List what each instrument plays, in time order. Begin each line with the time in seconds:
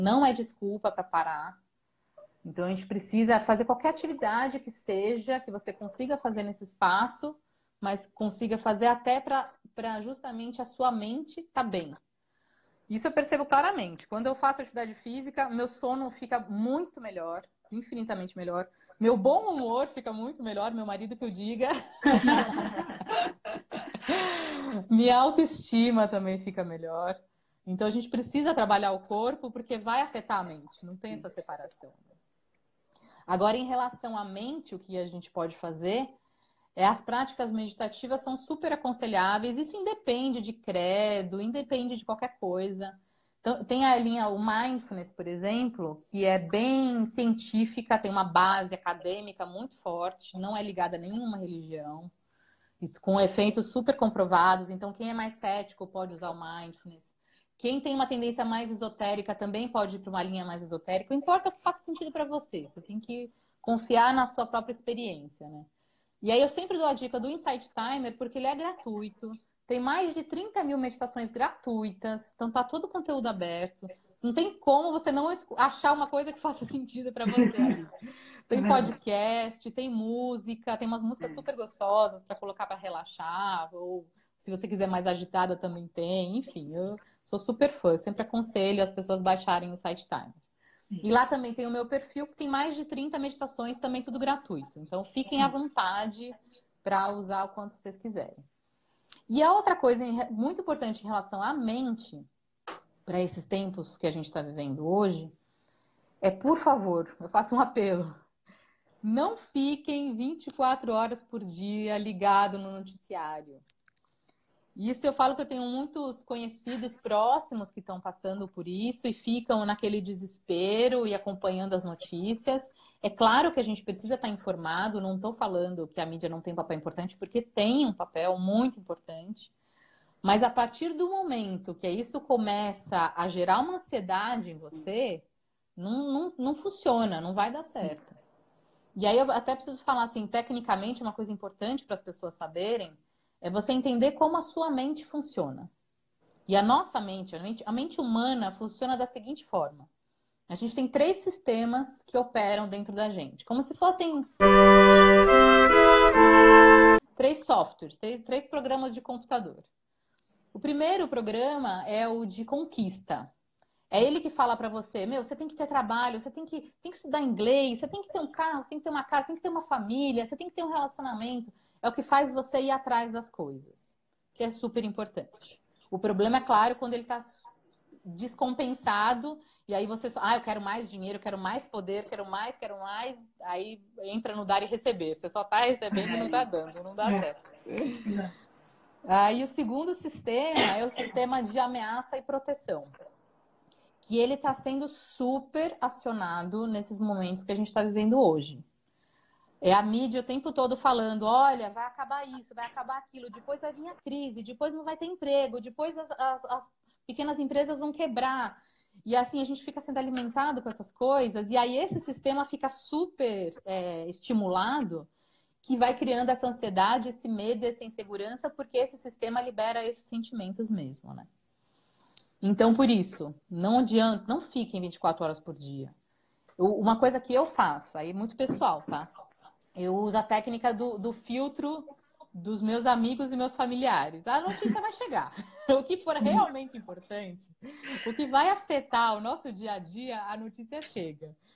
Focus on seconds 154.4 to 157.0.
154.40 bassoon G3, clarinet G4, oboe B4, flute D5
155.26 bassoon C4, oboe C5, flute E5
155.68 bassoon E4, clarinet G#4, oboe B4
156.11 bassoon A3, clarinet E4, oboe A4, flute C5